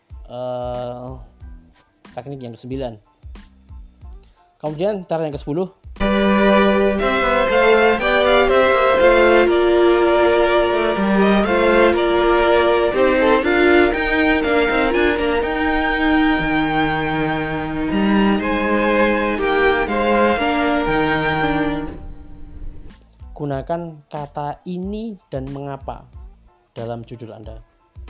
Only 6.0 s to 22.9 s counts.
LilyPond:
<<
  \new Staff \with { instrumentName = "violin" } { \time 4/4 \tempo 4 = 121 d''2 e''4 f''4 | g''8 f''8 e''4 f''4 d''4~ | d''2~ d''8 dis''8 f''4 | d''2 c''4 f''4 |
g''4 f''4 gis''8 ais''8 g''4~ | g''1 | ais''4 gis''2 g''4 | f''2 g''2 | }
  \new Staff \with { instrumentName = "violin" } { \time 4/4 b'2 c''2 | d''4 c''2 ais'4~ | ais'2. c''4 | ais'2 g'8 a'8 ais'4~ |
ais'1~ | ais'1~ | ais'4 c''2 g'4 | c''4 ais'2. | }
  \new Staff \with { instrumentName = "viola" } { \time 4/4 g'2. a'4 | g'2 f'2~ | f'2 g'4 f'4~ | f'2 dis'4 f'4 |
dis'4 d'8 dis'8 f'8 d'8 dis'4~ | dis'1~ | dis'1~ | dis'4 d'4 dis'4 d'4 | }
  \new Staff \with { instrumentName = "cello" } { \time 4/4 g2 c'8 b8 a4 | b4 c'8 ais8 a4 ais4~ | ais4. a8 g4 a4 | ais2 c'4 d'4 |
dis'4 ais8 c'8 d'8 ais8 dis'4~ | dis'4 dis2. | g4 gis2 ais4 | gis4 ais4 dis2 | }
>>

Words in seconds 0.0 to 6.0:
uh, teknik yang ke-9 kemudian cara yang ke-10